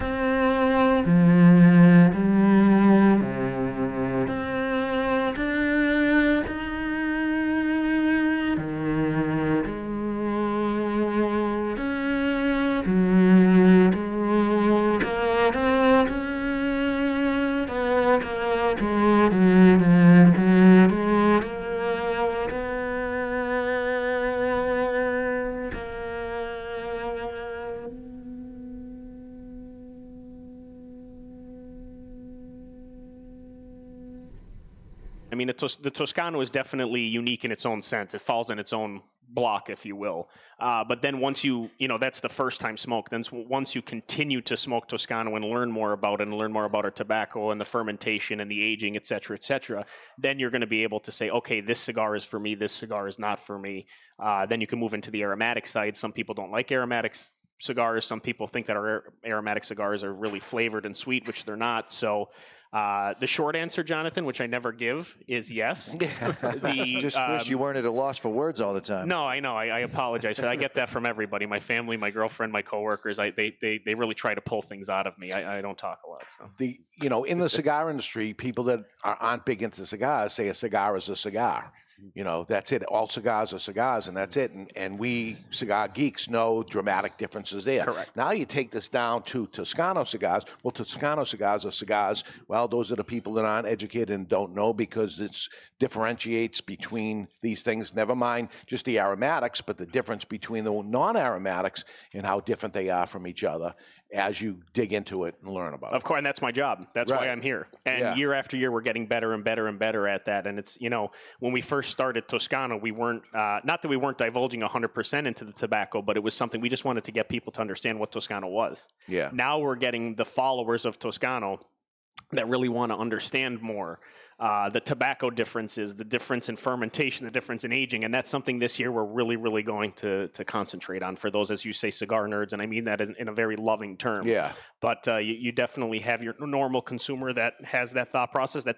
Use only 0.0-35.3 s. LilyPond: \new Staff \with { instrumentName = "cello" } { \time 4/4 \tempo 4 = 56 c'4 f4 g4 c4 | c'4 d'4 dis'2 | dis4 gis2 cis'4 | fis4 gis4 ais8 c'8 cis'4~ |
cis'8 b8 ais8 gis8 fis8 f8 fis8 gis8 | ais4 b2. | ais2 b2~ | b1 | }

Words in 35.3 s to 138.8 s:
I mean, the, Tos- the Toscano is definitely unique in its own sense. It falls in its own block, if you will. Uh, but then once you, you know, that's the first time smoke. Then once you continue to smoke Toscano and learn more about it and learn more about our tobacco and the fermentation and the aging, et cetera, et cetera, then you're going to be able to say, okay, this cigar is for me. This cigar is not for me. Uh, then you can move into the aromatic side. Some people don't like aromatics cigars. Some people think that our aromatic cigars are really flavored and sweet, which they're not. So, uh, the short answer, Jonathan, which I never give, is yes. the, Just um, wish you weren't at a loss for words all the time. no, I know. I, I apologize. for. I get that from everybody. My family, my girlfriend, my coworkers. I they they, they really try to pull things out of me. I, I don't talk a lot. So The you know in the cigar industry, people that are, aren't big into cigars say a cigar is a cigar. You know, that's it. All cigars are cigars, and that's it. And, and we cigar geeks know dramatic differences there. Correct. Now you take this down to Toscano cigars. Well, Toscano cigars are cigars. Well, those are the people that aren't educated and don't know because it's differentiates between these things. Never mind just the aromatics, but the difference between the non-aromatics and how different they are from each other as you dig into it and learn about it. Of course, and that's my job. That's Right. why I'm here. And Yeah. year after year, we're getting better and better and better at that. And it's you know when we first started Toscano, we weren't uh, not that we weren't divulging 100 percent into the tobacco, but it was something we just wanted to get people to understand what Toscano was. Yeah. Now we're getting the followers of Toscano that really want to understand more uh, the tobacco differences, the difference in fermentation, the difference in aging, and that's something this year we're really, really going to to concentrate on for those, as you say, cigar nerds, and I mean that in, in a very loving term. Yeah. But uh, you, you definitely have your normal consumer that has that thought process, that